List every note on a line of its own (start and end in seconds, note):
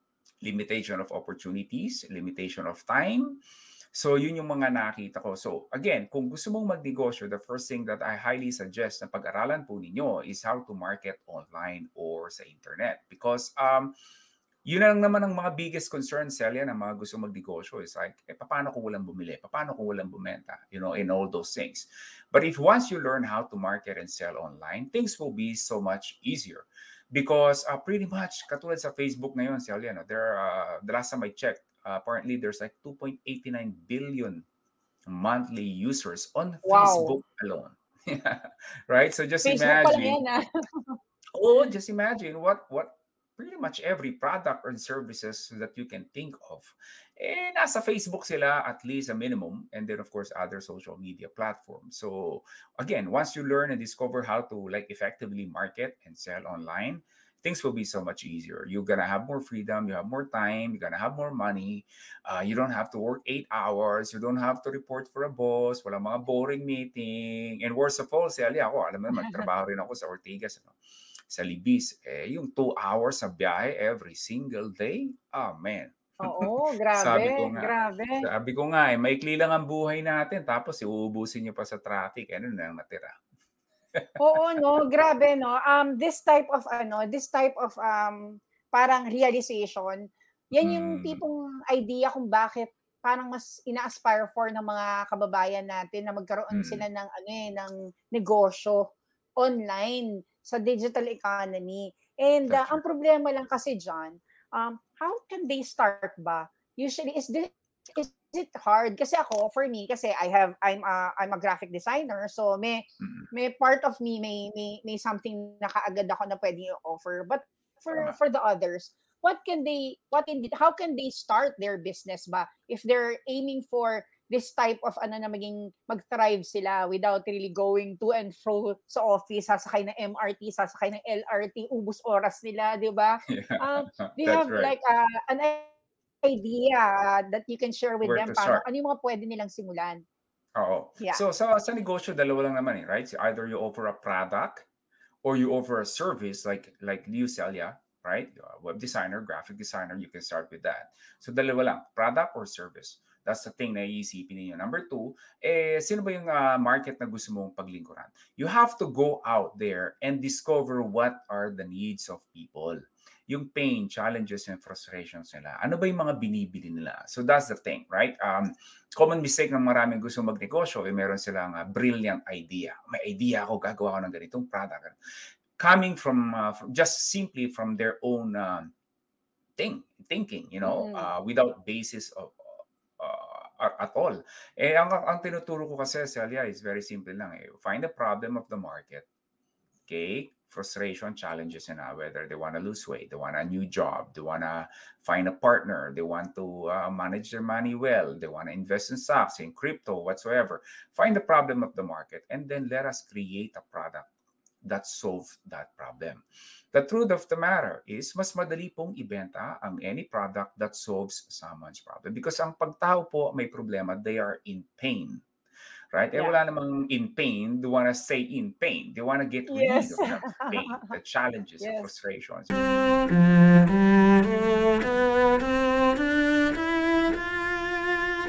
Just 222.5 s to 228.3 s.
222.50 223.08 C4
223.10 223.67 F3
223.68 224.24 G3
224.24 224.81 A3
224.82 225.40 B3
225.40 225.96 C4
225.96 226.54 D4
226.55 227.13 E4
227.14 228.28 F4